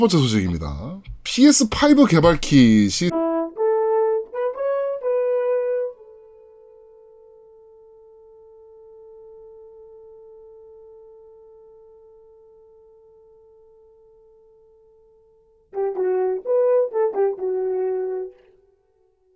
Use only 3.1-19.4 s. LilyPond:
\new Staff \with { instrumentName = "horn" } { \time 4/4 \tempo 4 = 126 e'4 a'4. b'8 cis''4 | b'2 a'2~ | a'1~ | a'1~ |
a'1~ | a'1~ | a'2~ a'8 g'8 fis'4 | b'4 a'8 g'8 fis'2 | }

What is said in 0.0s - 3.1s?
번째 소식입니다. PS5 개발 킷이